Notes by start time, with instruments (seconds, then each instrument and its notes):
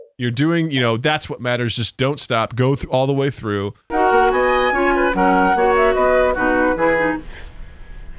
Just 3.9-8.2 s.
3.90 bassoon D#4, clarinet F#4, oboe A#4, flute F#5
4.11 bassoon A#3
4.30 bassoon B3, oboe D#5, flute G#5
4.71 bassoon C#4, clarinet F4, oboe C#5
4.95 oboe B4
5.12 bassoon F#3, clarinet C#4, oboe A#4, flute F#5
5.54 bassoon A#3, clarinet F#4, oboe C#5
5.76 flute E5
5.93 bassoon B3, oboe B4, flute D#5
6.34 bassoon B2, clarinet D#4, oboe F#4, flute B4
6.75 bassoon E3, clarinet E4, oboe G#4
6.97 clarinet D#4